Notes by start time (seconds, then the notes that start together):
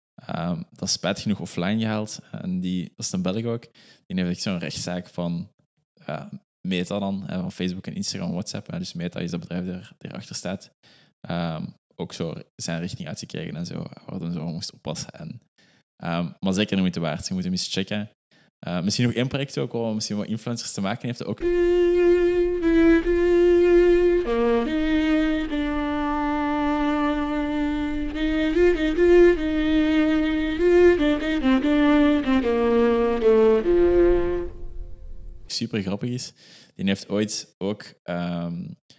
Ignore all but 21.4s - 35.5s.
21.41 F4
22.62 E4
23.04 F4
24.25 A#3
24.66 D#4
25.50 D4
28.15 D#4
28.54 F4
28.75 D#4
28.96 F4
29.36 D#4
30.59 F4
30.98 D4
31.20 D#4
31.41 C4
31.62 D4
32.24 C4
32.42 A#3
33.22 A3
33.64 F3